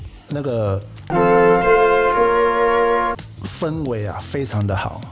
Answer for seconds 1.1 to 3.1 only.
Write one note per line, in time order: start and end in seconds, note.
1.10 1.61 F3
1.10 1.64 C4
1.10 1.61 A4
1.10 2.13 F5
1.61 2.13 A3
1.61 3.15 F4
1.61 2.12 C5
2.13 3.15 A#3
2.13 3.15 A#4
2.13 3.15 C#5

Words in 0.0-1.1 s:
那个。